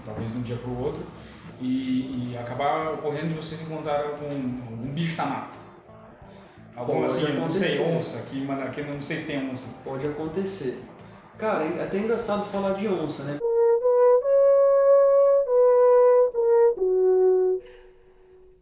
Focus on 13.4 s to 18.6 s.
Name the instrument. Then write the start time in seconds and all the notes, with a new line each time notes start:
horn
13.40 A#4
13.81 B4
14.21 C#5
15.46 B4
16.33 A#4
16.77 F#4